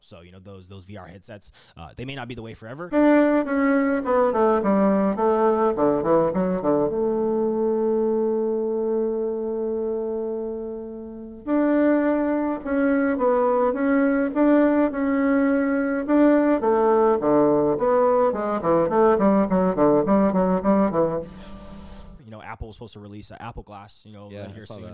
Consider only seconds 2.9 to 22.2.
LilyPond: \new Staff \with { instrumentName = "bassoon" } { \time 4/4 \tempo 4 = 105 d'4 cis'4 b8 a8 g4 | a4 d8 e8 fis8 d8 a4~ | a1~ | a2. d'4~ |
d'4 cis'4 b4 cis'4 | d'4 cis'2 d'4 | a4 d4 b4 gis8 e8 | a8 g8 fis8 d8 g8 fis8 g8 e8 | }